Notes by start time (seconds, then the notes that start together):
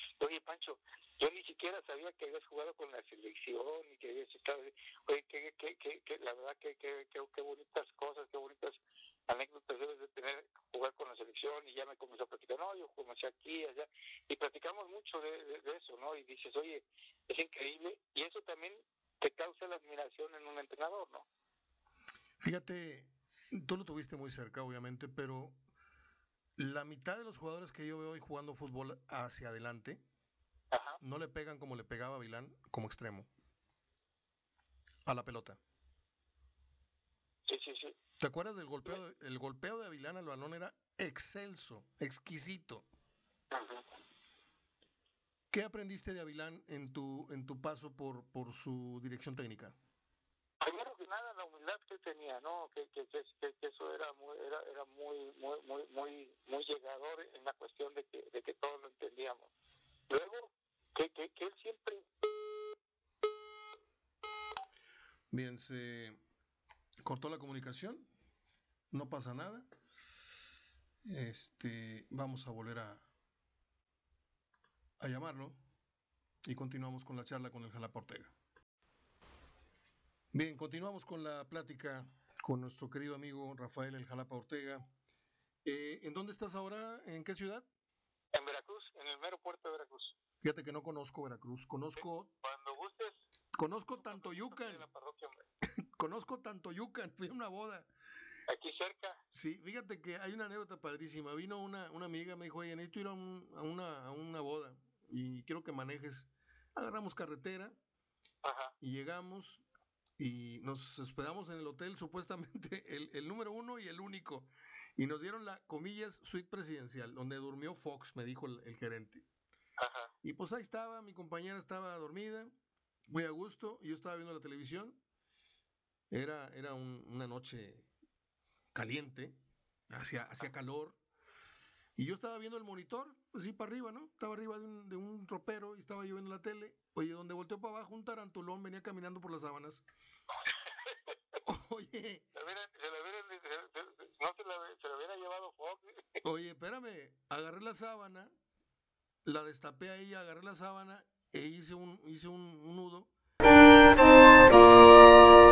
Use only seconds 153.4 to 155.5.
153.40 D4 A#4 G5
153.96 C4 D#4 C5 A5
154.48 A#3 F4 D5 A#5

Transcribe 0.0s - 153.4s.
oye, Pancho, yo ni siquiera sabía que habías jugado con la selección y que habías estado, oye, que, que, que, que la verdad que, que, que, bonitas cosas, qué bonitas anécdotas debes de tener jugar con la selección y ya me comenzó a platicar, no, yo comencé aquí, allá, y platicamos mucho de, de, eso, ¿no? Y dices, oye, es increíble, y eso también te causa la admiración en un entrenador, ¿no? Fíjate, tú lo tuviste muy cerca, obviamente, pero la mitad de los jugadores que yo veo hoy jugando fútbol hacia adelante no le pegan como le pegaba a Vilán como extremo a la pelota. Sí, sí, sí. ¿Te acuerdas del golpeo? El golpeo de Avilán al balón era excelso, exquisito. ¿Qué aprendiste de Avilán en tu, en tu paso por, por su dirección técnica? Primero que nada, la humildad que tenía, ¿no? Que, que, que, eso era muy, era, era muy, muy, muy, muy, muy llegador en la cuestión de que, de que todos lo entendíamos. Luego, que, que, que él siempre... Bien, se cortó la comunicación no pasa nada. Este, vamos a volver a, a llamarlo y continuamos con la charla con el Jalapa Ortega. Bien, continuamos con la plática con nuestro querido amigo Rafael el Jalapa Ortega. Eh, ¿En dónde estás ahora? ¿En qué ciudad? En Veracruz, en el mero puerto de Veracruz. Fíjate que no conozco Veracruz, conozco... Cuando gustes. Conozco tanto Yucan. Conozco tanto Yucan, fui a una boda Aquí cerca. Sí, fíjate que hay una anécdota padrísima. Vino una, una amiga, me dijo, oye, necesito ir a, a, una, a una boda y quiero que manejes. Agarramos carretera Ajá. y llegamos y nos hospedamos en el hotel, supuestamente el, el, número uno y el único. Y nos dieron la, comillas, suite presidencial, donde durmió Fox, me dijo el, el gerente. Ajá. Y pues ahí estaba, mi compañera estaba dormida, muy a gusto, y yo estaba viendo la televisión. Era, era un, una noche caliente, hacía, hacía calor. Y yo estaba viendo el monitor, así para arriba, ¿no? Estaba arriba de un, de un tropero y estaba yo viendo la tele. Oye, donde volteó para abajo un tarantulón venía caminando por las sábanas. Oye. Se no se, se lo hubiera llevado Fox. Oye, espérame. Agarré la sábana, la destapé ahí, agarré la sábana e hice un, hice un, un nudo